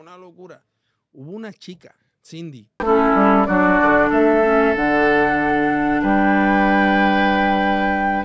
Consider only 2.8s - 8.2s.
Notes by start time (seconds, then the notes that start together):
2.80 A3 C#4 E4 A4
3.14 G3
3.45 F#3 D4 F#4 D5
3.81 D3
4.09 A3 A4 E5
4.42 C#4
4.75 D3 D4 F#5
6.02 G3 B4 G5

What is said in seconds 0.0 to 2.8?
una locura. Hubo una chica, Cindy